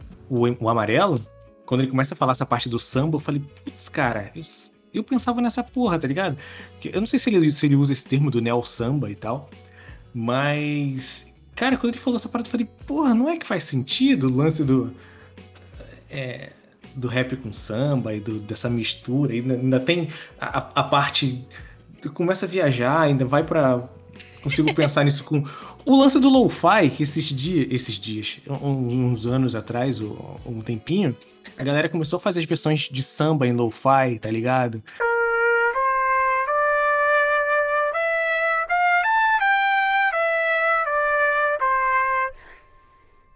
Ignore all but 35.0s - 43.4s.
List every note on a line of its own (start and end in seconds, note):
35.00 35.73 A#4
35.74 36.46 C5
36.46 37.93 D5
37.93 38.66 E5
38.69 39.03 F5
39.03 39.40 A5
39.40 40.12 G5
40.12 40.85 E5
40.85 41.58 D5
41.60 42.33 C5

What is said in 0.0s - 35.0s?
o, o Amarelo, quando ele começa a falar essa parte do samba, eu falei, putz, cara, eu eu pensava nessa porra, tá ligado? Eu não sei se ele, se ele usa esse termo do neo samba e tal, mas. Cara, quando ele falou essa parada, eu falei, porra, não é que faz sentido o lance do. É, do rap com samba e do, dessa mistura. E ainda tem a, a parte. Começa a viajar, ainda vai para Consigo pensar nisso com. O lance do lo-fi, que esses dias, esses dias, uns anos atrás, um tempinho, a galera começou a fazer as versões de samba em lo-fi, tá ligado?